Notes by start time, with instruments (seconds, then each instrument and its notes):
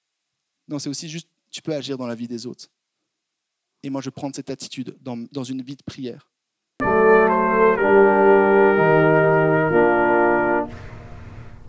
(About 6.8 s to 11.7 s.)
6.80 tuba F#3, trombone A3, horn A4, trumpet D5
7.29 trumpet C5
7.76 tuba G3, trombone D4, horn G4, trumpet A#4
8.75 tuba D#3, trombone D#4
9.69 tuba A#3, trombone D4, horn F4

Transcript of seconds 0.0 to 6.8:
Non, c'est aussi juste, tu peux agir dans la vie des autres. Et moi, je prends cette attitude dans, une vie de prière.